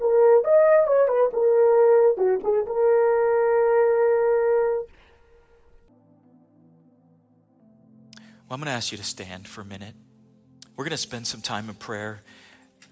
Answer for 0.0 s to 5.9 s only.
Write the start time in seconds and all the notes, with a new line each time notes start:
0.00 A#4
0.44 D#5
0.87 C#5
1.08 B4
1.33 A#4
2.17 F#4
2.43 G#4
2.66 A#4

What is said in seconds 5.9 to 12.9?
Well, I'm going to ask you to stand for a minute. We're going to spend some time in prayer.